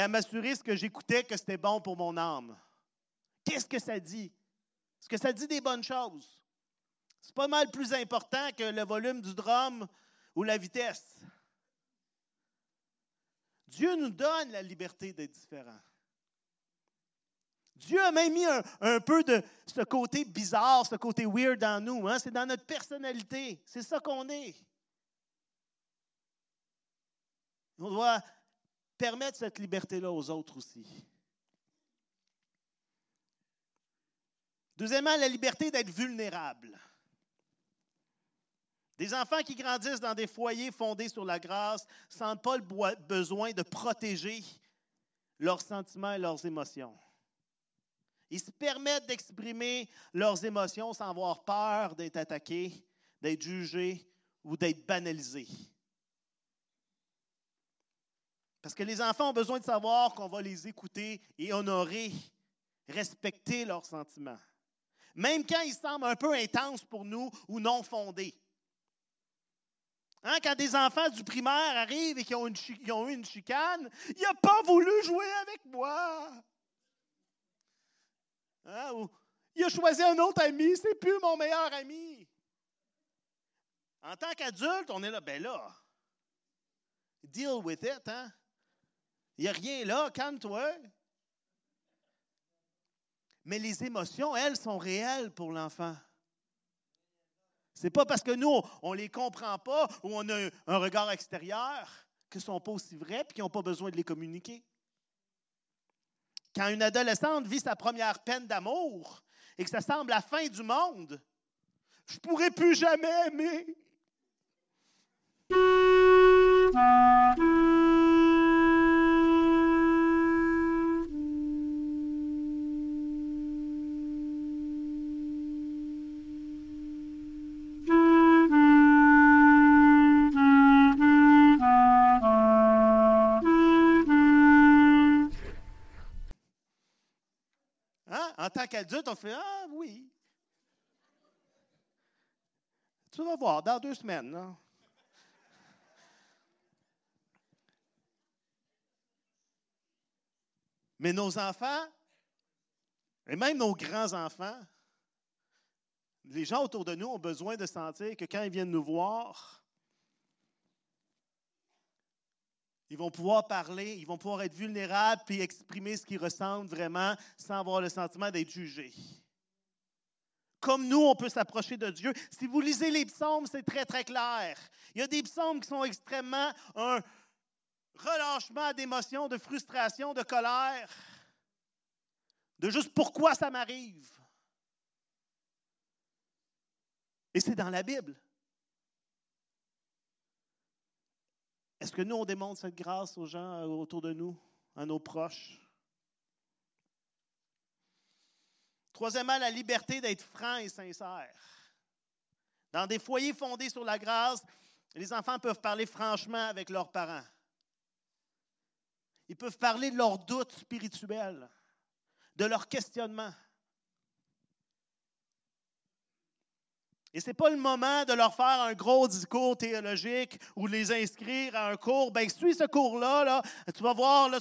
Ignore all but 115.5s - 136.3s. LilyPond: \new Staff \with { instrumentName = "clarinet" } { \time 4/4 \tempo 4 = 97 fis'2 b4 e'4~ | e'1~ | e'4 d'2.~ | d'1~ |
d'1 | e'4 d'2. | cis'4 d'4 b4 a4~ | a4 e'4 d'2 | }